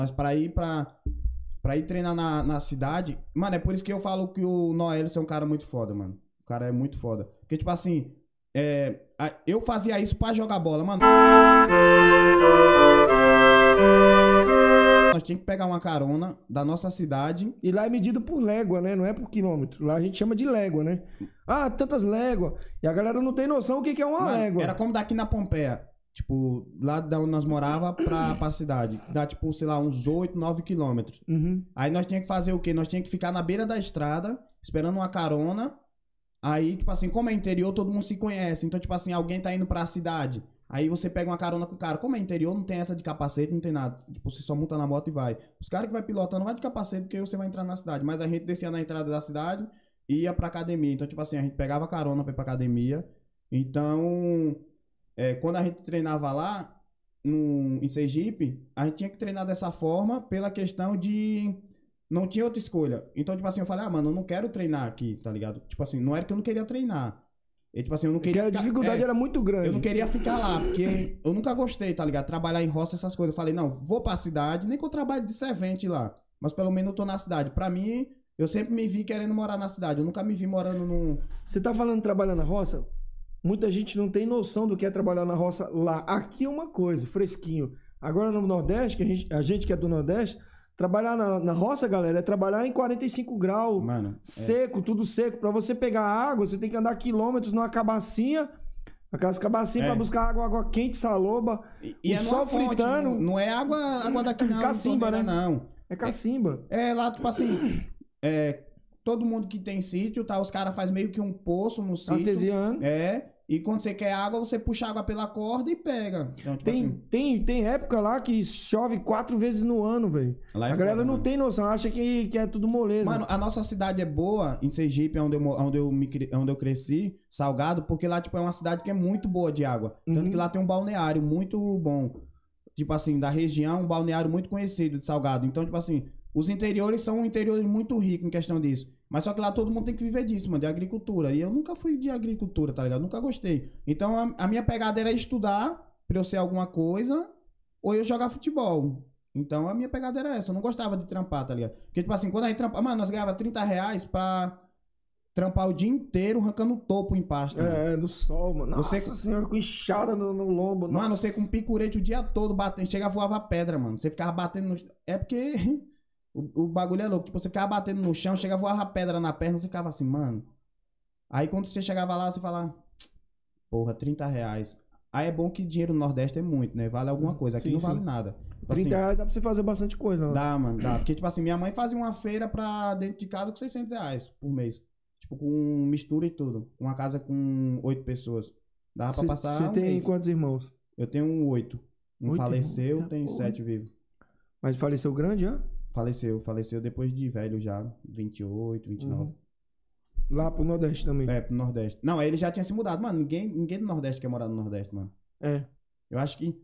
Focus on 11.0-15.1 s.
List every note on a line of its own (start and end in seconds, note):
11.00 11.68 A3
11.00 11.67 C4
11.00 11.67 E4
11.00 11.67 A4
11.67 12.36 F3
11.67 13.05 F4
11.67 12.36 A4
11.67 12.40 C5
12.38 12.73 E3
12.38 13.08 B4
12.38 13.06 D5
12.73 13.07 D3
13.05 13.77 C3
13.05 15.12 G4
13.05 13.76 C5
13.05 13.75 E5
13.75 14.44 G3
13.75 14.45 B4
13.75 14.44 D5
14.44 15.12 C4
14.44 15.12 C5
14.44 15.12 D#5